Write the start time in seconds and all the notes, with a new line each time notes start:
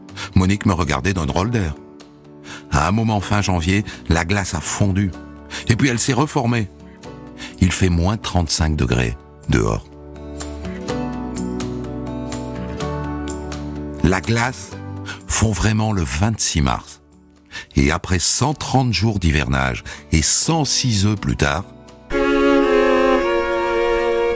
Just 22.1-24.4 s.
22.10 C#4 F4 G#4 C#5
22.64 C4
23.22 A#3 A#4